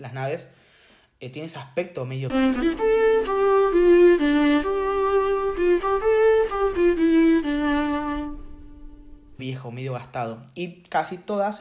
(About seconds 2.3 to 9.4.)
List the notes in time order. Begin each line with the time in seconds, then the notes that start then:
2.30 C4
2.55 B3
2.62 E4
2.78 A4
3.26 G4
3.72 F4
4.18 D4
4.63 G4
5.57 F4
5.82 G4
6.01 A4
6.49 G4
6.75 F4
6.96 E4
7.43 D4